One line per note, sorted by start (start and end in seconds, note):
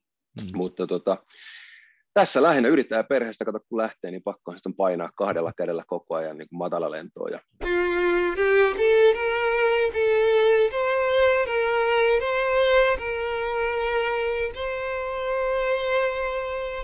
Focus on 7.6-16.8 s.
7.63 8.36 F4
8.36 8.74 G4
8.77 9.13 A4
9.13 9.90 A#4
9.93 10.70 A4
10.71 11.46 C5
11.46 12.20 A#4
12.20 12.97 C5
12.97 14.51 A#4
14.54 16.83 C5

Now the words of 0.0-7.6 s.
Mm. Mutta tota, tässä lähinnä yrittää perheestä, kato kun lähtee, niin pakko on sitten painaa kahdella kädellä koko ajan niin matala lentoa ja